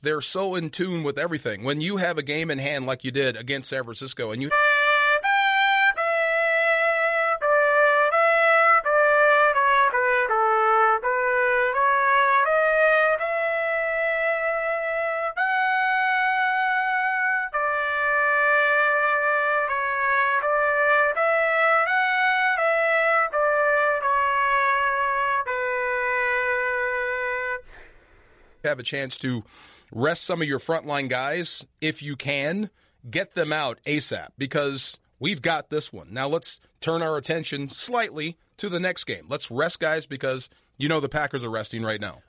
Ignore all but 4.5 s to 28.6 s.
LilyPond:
\new Staff \with { instrumentName = "trumpet" } { \time 4/4 \tempo 4 = 83 d''4 g''4 e''2 | d''4 e''4 d''4 cis''8 b'8 | a'4 b'4 cis''4 dis''4 | e''2. fis''4~ |
fis''2 d''2~ | d''4 cis''4 d''4 e''4 | fis''4 e''4 d''4 cis''4~ | cis''4 b'2. | }